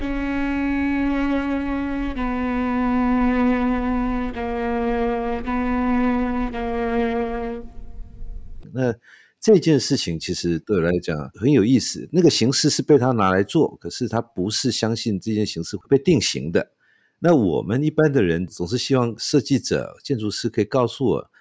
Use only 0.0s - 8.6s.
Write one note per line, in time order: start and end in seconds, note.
0.00 2.15 C#4
2.15 4.33 B3
4.34 5.43 A#3
5.44 6.52 B3
6.52 7.61 A#3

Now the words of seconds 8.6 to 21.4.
那这件事情其实对我来讲很有意思。那个形式是被他拿来做，可是他不是相信这件形式会被定型的。那我们一般的人总是希望设计者、建筑师可以告诉我。